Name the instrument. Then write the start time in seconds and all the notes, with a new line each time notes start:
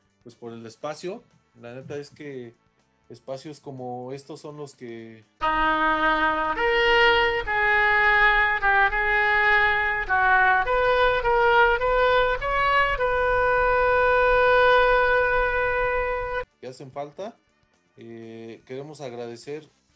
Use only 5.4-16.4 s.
oboe
5.41 D#4
6.55 A#4
7.46 G#4
8.61 G4
8.90 G#4
10.07 F#4
10.65 B4
11.23 A#4
11.79 B4
12.40 C#5
12.98 B4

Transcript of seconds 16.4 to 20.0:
que hacen falta. Eh, queremos agradecer